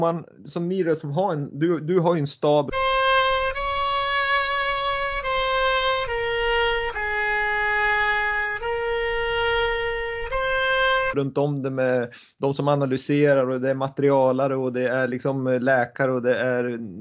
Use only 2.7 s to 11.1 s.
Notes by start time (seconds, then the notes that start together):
2.72 C5
3.54 C#5
5.23 C5
6.07 A#4
6.94 G#4
8.60 A#4
10.30 C5